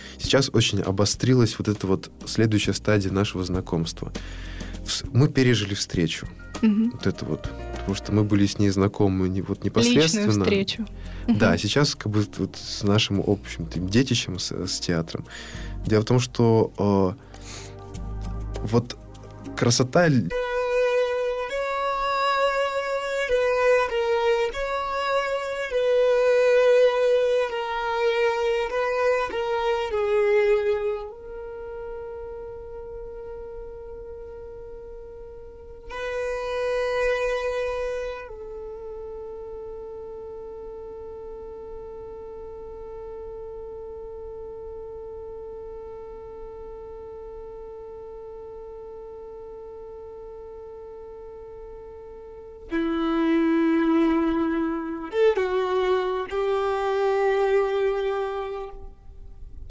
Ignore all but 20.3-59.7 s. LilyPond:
\new Staff \with { instrumentName = "violin" } { \time 4/4 \tempo 4 = 50 b'4 cis''4. b'8 ais'8 cis''8~ | cis''8 b'4. ais'4 b'8 ais'8 | gis'4 ais'2.~ | ais'4 b'2 a'4~ |
a'1~ | a'1~ | a'2. e'4~ | e'4 a'16 fis'8. g'2 | }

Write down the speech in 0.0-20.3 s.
сейчас очень обострилась вот эта вот следующая стадия нашего знакомства. Мы пережили встречу. Угу. Вот это вот. Потому что мы были с ней знакомы не, вот непосредственно. Личную встречу. Да, угу. сейчас как бы вот с нашим общим детищем, с, с театром. Дело в том, что э, вот красота